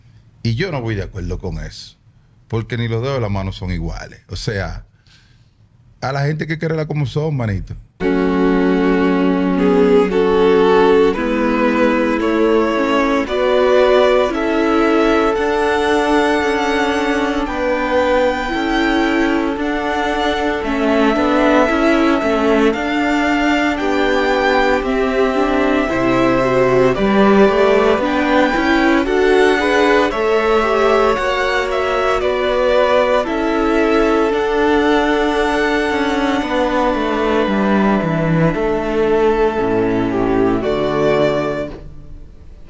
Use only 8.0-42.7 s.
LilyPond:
<<
  \new Staff \with { instrumentName = "violin" } { \time 4/4 \tempo 4 = 57 fis'4. gis'8 a'4 b'4 | cis''4 d''4 e''4 fis''4~ | fis''4 g''2 fis''4 | e''2 f''4 g''4 |
e''2 d''4 g''4 | fis''4 e''4 fis''8 e''8 d''4 | e''4 fis''2. | e''2. d''4 | }
  \new Staff \with { instrumentName = "violin" } { \time 4/4 cis'2 fis'4 e'4~ | e'4 b'4 a'2~ | a'4 b'4 a'2~ | a'2. g'4~ |
g'4 c''4 b'2 | a'8 b'8 cis''2 b'4 | a'2. b'4~ | b'4 a'4. g'8 fis'4 | }
  \new Staff \with { instrumentName = "viola" } { \time 4/4 a4. b8 cis'4 b4 | a8 cis'8 fis'4 e'4 d'4~ | d'2 e'4 d'4 | cis'8 d'8 e'8 cis'8 d'2 |
c'8 d'8 e'8 fis'8 g'4 d'8 e'8 | fis'8 gis'8 a'8 g'8 fis'2 | e'4 d'2.~ | d'2 cis'4 a4 | }
  \new Staff \with { instrumentName = "cello" } { \time 4/4 fis2. gis4 | a4 b4 cis'4 d'4 | cis'4 b4 cis'4 d'4 | a8 b8 cis'8 a8 d'4 b4 |
c'4 c4 g8 a8 b8 cis'8 | d'4 a4 ais4 b4 | cis'4 d'4. cis'8 b8 a8 | g8 e8 a4 a,4 d4 | }
>>